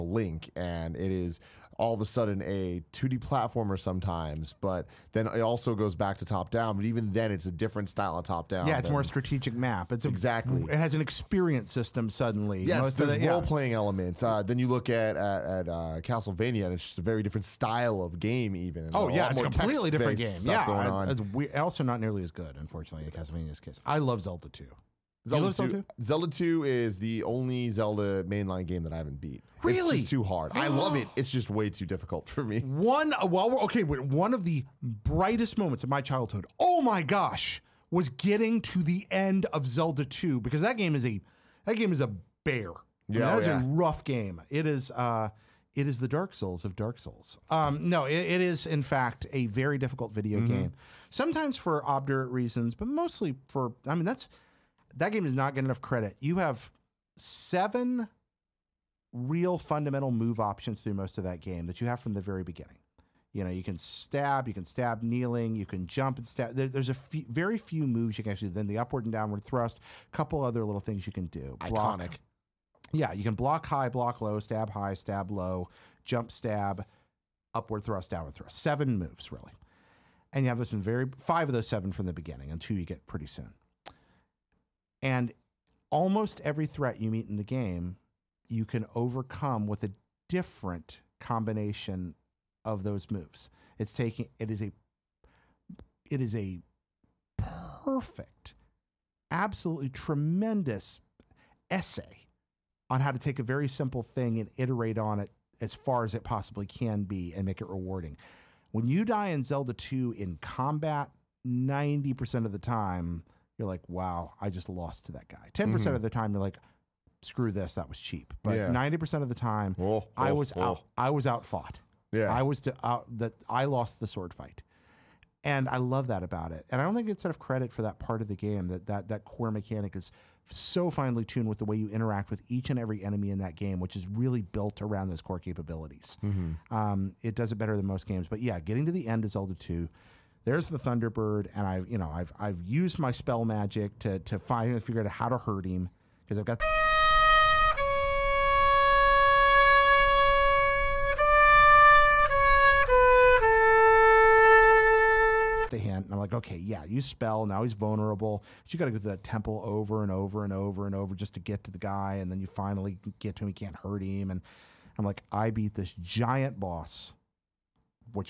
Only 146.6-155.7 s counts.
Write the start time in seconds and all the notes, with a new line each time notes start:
146.60 D#5
147.76 C#5
151.17 D5
152.29 C#5
152.87 B4
153.40 A4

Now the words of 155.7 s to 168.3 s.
the hint. And I'm like, okay, yeah, use spell. Now he's vulnerable. But you got to go to that temple over and over and over and over just to get to the guy. And then you finally get to him. You can't hurt him. And I'm like, I beat this giant boss, which